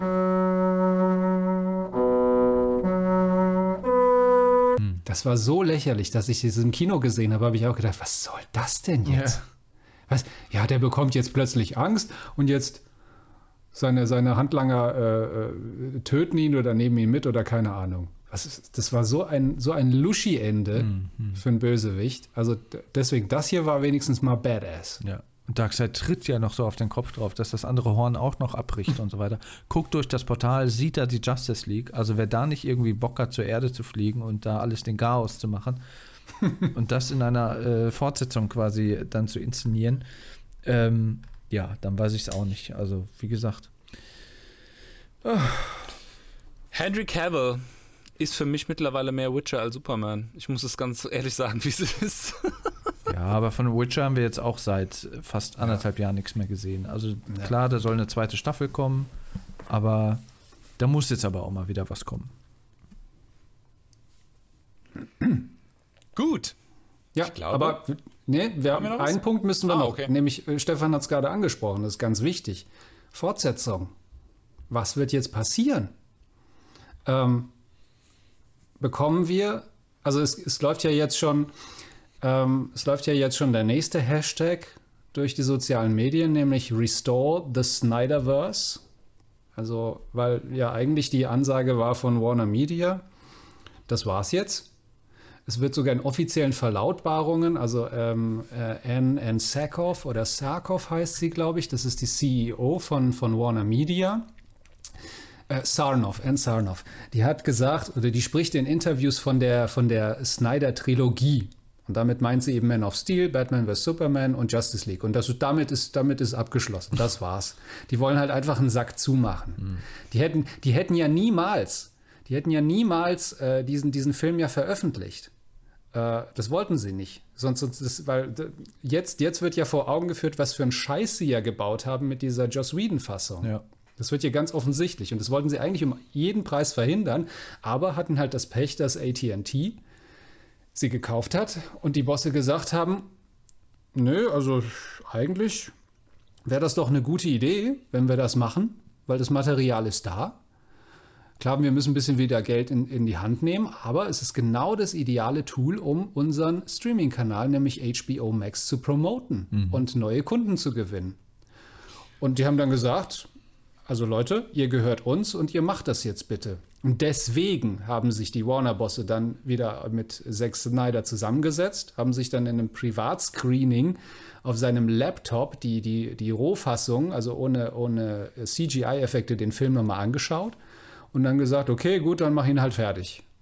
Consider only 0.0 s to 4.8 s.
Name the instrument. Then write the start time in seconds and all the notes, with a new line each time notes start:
bassoon
0.00 F#3
1.92 B2
2.82 F#3
3.82 B3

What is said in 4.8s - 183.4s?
Das war so lächerlich, dass ich das im Kino gesehen habe, habe ich auch gedacht, was soll das denn jetzt? Ja. Was? Ja, der bekommt jetzt plötzlich Angst und jetzt seine, seine Handlanger äh, äh, töten ihn oder nehmen ihn mit oder keine Ahnung. Ist, das war so ein, so ein Luschi-Ende für einen Bösewicht. Also deswegen, das hier war wenigstens mal badass. Ja. Und Darkseid tritt ja noch so auf den Kopf drauf, dass das andere Horn auch noch abbricht und so weiter. Guckt durch das Portal, sieht da die Justice League. Also wer da nicht irgendwie Bock hat, zur Erde zu fliegen und da alles den Chaos zu machen und das in einer äh, Fortsetzung quasi dann zu inszenieren, ähm, ja, dann weiß ich es auch nicht. Also, wie gesagt. Henry Cavill ist für mich mittlerweile mehr Witcher als Superman. Ich muss es ganz ehrlich sagen, wie es ist. Ja, aber von Witcher haben wir jetzt auch seit fast anderthalb Jahren nichts mehr gesehen. Also klar, da soll eine zweite Staffel kommen, aber da muss jetzt aber auch mal wieder was kommen. Gut. Ja, glaube- aber nee, wir Haben wir einen Punkt müssen wir Ah, noch. okay. Nämlich, äh, Stefan hat es gerade angesprochen, das ist ganz wichtig. Fortsetzung. Was wird jetzt passieren? Ähm, bekommen wir, also es, es läuft ja jetzt schon, ähm, es läuft ja jetzt schon der nächste Hashtag durch die sozialen Medien, nämlich Restore the Snyderverse. Also, weil ja eigentlich die Ansage war von Warner Media, das war's jetzt. Es wird sogar in offiziellen Verlautbarungen, also ähm, äh, Anne, Anne Sarkoff oder Sarkoff heißt sie, glaube ich, das ist die CEO von, von Warner Media. Äh, Sarnoff, Anne Sarnoff, die hat gesagt, oder die spricht in Interviews von der, von der Snyder-Trilogie. Und damit meint sie eben Man of Steel, Batman vs. Superman und Justice League. Und das, damit, ist, damit ist abgeschlossen. Das war's. Die wollen halt einfach einen Sack zumachen. Mhm. Die, hätten, die hätten ja niemals, die hätten ja niemals äh, diesen, diesen Film ja veröffentlicht. Äh, das wollten sie nicht. Sonst, sonst das, weil jetzt, jetzt wird ja vor Augen geführt, was für einen Scheiß sie ja gebaut haben mit dieser Joss Whedon-Fassung. Ja. Das wird hier ganz offensichtlich. Und das wollten sie eigentlich um jeden Preis verhindern, aber hatten halt das Pech, dass ATT sie gekauft hat und die Bosse gesagt haben, nö, also eigentlich wäre das doch eine gute Idee, wenn wir das machen, weil das Material ist da. Klar, wir müssen ein bisschen wieder Geld in, in die Hand nehmen, aber es ist genau das ideale Tool, um unseren Streaming-Kanal, nämlich HBO Max, zu promoten mhm. und neue Kunden zu gewinnen. Und die haben dann gesagt, also Leute, ihr gehört uns und ihr macht das jetzt bitte. Und deswegen haben sich die Warner-Bosse dann wieder mit Zack Snyder zusammengesetzt, haben sich dann in einem Privatscreening auf seinem Laptop die, die, die Rohfassung, also ohne, ohne CGI-Effekte, den Film nochmal angeschaut und dann gesagt, okay, gut, dann mach ihn halt fertig.